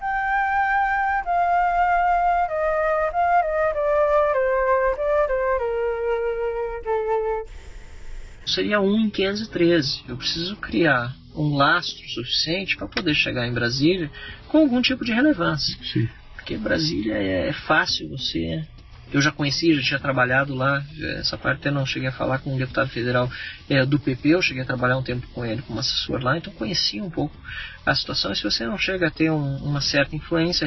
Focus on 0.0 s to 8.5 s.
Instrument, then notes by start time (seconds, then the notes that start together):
flute
0.00 G5
1.25 F5
2.48 D#5
3.12 F5
3.42 D#5
3.73 D5
4.33 C5
4.96 D5
5.27 C5
5.58 A#4
6.84 A4